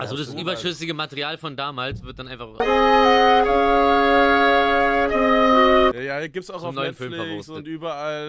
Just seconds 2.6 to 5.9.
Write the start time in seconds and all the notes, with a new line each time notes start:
2.60 C4 G#4 D#5
2.68 G#5
3.03 F#5
3.44 C#4 C#5 F5
5.08 C4 D#5
5.51 F#4